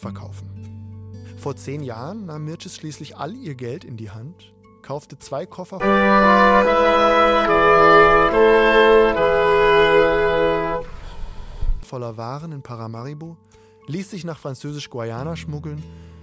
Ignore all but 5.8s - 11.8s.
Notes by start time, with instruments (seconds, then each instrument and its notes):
5.80 bassoon G3, trombone G4, violin B4, oboe D5
6.23 trombone F4
6.64 bassoon G#3, trombone E4, oboe E5
7.46 bassoon E3, violin G#4, oboe D5
8.30 bassoon A3, violin A4, oboe C5
9.14 bassoon E3, violin G#4, oboe B4